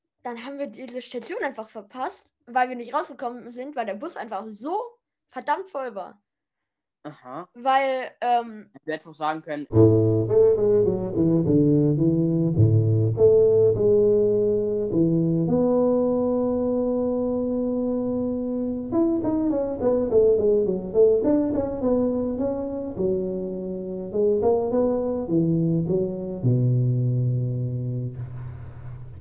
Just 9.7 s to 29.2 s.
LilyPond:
\new Staff \with { instrumentName = "tuba" } { \time 4/4 \tempo 4 = 104 a,4 a8 gis8 fis8 e8 d4 | e4 a,4 a4 gis4~ | gis4 e4 b2~ | b1 |
e'8 dis'8 cis'8 b8 a8 gis8 fis8 a8 | d'8 cis'8 b4 cis'4 fis4~ | fis4 gis8 ais8 b4 e4 | fis4 b,2. | }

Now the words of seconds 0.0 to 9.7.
dann haben wir diese Station einfach verpasst, weil wir nicht rausgekommen sind, weil der Bus einfach so verdammt voll war. Aha. Weil, ähm, Du hättest auch sagen können,